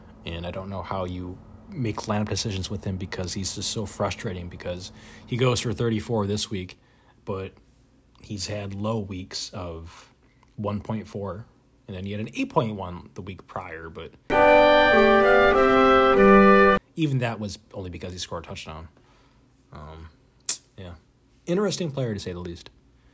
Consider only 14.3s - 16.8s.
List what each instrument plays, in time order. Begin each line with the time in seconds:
14.30 double bass B3, trombone D4, clarinet D5, oboe G5
14.91 double bass A3, trombone G4
15.21 double bass B3, oboe F5
15.54 double bass C4, clarinet C5, oboe E5
16.14 double bass G3, clarinet B4, oboe D5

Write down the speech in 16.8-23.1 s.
even that was only because he scored a touchdown. Um, yeah. Interesting player to say the least.